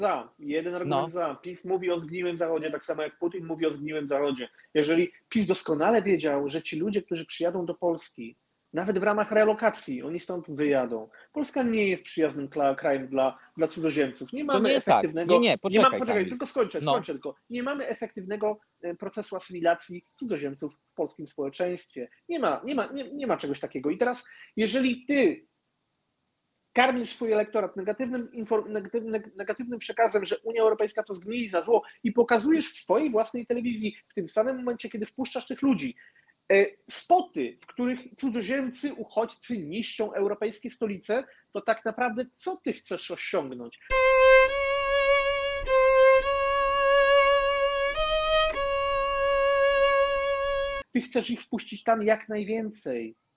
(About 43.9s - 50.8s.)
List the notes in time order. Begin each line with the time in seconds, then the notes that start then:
43.90 C5
44.48 C#5
45.66 C5
46.22 C#5
47.95 D#5
48.53 C#5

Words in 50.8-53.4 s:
Ty chcesz ich wpuścić tam jak najwięcej,